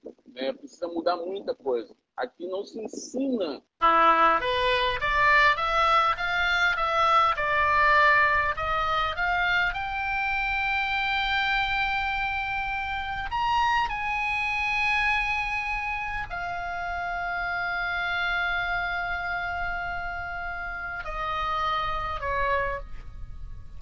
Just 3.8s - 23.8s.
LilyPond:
\new Staff \with { instrumentName = "oboe" } { \time 4/4 \tempo 4 = 101 e'4 b'4 d''4 e''4 | f''4 e''4 d''2 | dis''4 f''4 g''2~ | g''1 |
ais''4 gis''2.~ | gis''4 f''2.~ | f''1~ | f''4 dis''2 cis''4 | }